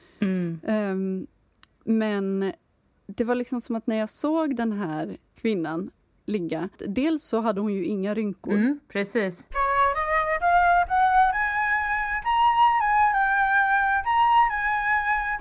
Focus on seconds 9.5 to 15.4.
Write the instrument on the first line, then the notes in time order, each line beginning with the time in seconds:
flute
9.54 C#5
9.94 D#5
10.40 F5
10.88 F#5
11.31 G#5
12.24 A#5
12.80 G#5
13.13 G5
14.04 A#5
14.49 G#5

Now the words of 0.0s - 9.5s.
Mm. Ehm, men det var liksom som att när jag såg den här kvinnan ligga, dels så hade hon ju inga rynkor Mm, precis.